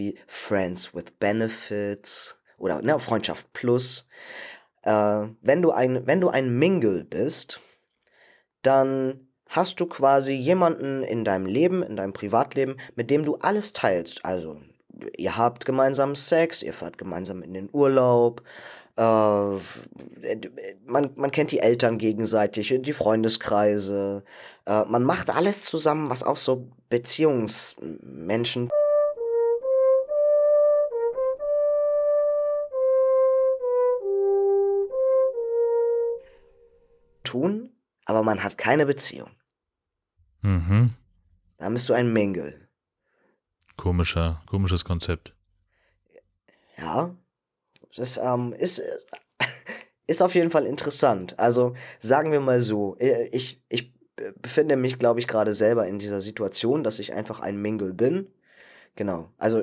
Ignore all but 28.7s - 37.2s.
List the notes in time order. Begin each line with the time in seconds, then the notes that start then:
28.70 D5
29.16 A#4
29.61 C5
30.08 D5
30.91 A#4
31.14 C5
31.39 D5
32.71 C5
33.59 B4
34.00 G4
34.90 C5
35.33 A#4